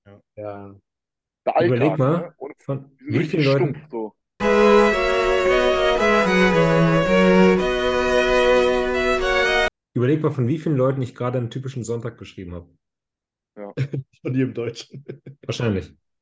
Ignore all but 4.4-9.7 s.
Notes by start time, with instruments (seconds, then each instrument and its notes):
4.40 cello G#3, viola G#4, violin B4 E5
4.92 cello A#3, viola F#4, violin C#5
5.47 cello B3, violin D#5
5.74 cello A#3
5.95 cello G#3, viola G#4, violin B4 E5
6.25 cello F#3, violin F#5
6.52 cello E3, violin C#5
7.05 cello F#3, viola F#4, violin A#4
7.56 cello B3, violin B4 D#5
8.94 violin E5
9.17 cello A#3, violin C#5 F#5
9.45 violin D#5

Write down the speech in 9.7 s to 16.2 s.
überleg mal, von wie vielen Leuten ich gerade einen typischen Sonntag beschrieben habe. Von dir im Deutschen. Wahrscheinlich.